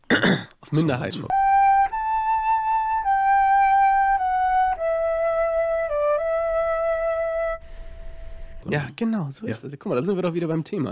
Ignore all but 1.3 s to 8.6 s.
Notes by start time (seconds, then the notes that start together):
1.30 G5
1.90 A5
3.03 G5
4.17 F#5
4.76 E5
5.89 D5
6.17 E5